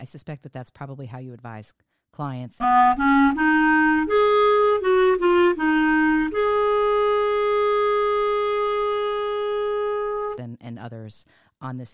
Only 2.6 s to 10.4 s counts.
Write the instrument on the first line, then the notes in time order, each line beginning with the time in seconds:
clarinet
2.60 B3
2.96 C#4
3.34 D#4
4.06 G#4
4.80 F#4
5.18 F4
5.55 D#4
6.31 G#4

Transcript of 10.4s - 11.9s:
and, and others on this